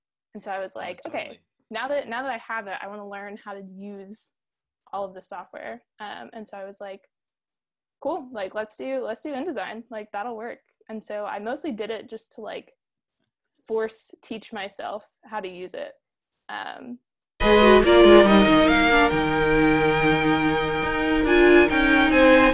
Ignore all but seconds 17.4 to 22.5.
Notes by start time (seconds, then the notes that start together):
17.40 G#3 G#4 B4 D#5
17.61 F#4
17.83 A#3 F4 A#4 D5
18.04 G#3
18.23 G3 D#4 D#5
18.46 D#3
18.68 A#3 F5
18.91 D4
19.09 D#3 D#4 G5
20.82 D#4
21.24 D4 F4 G#5
21.67 C#4 D#4 G5
22.10 C4 C5 G#5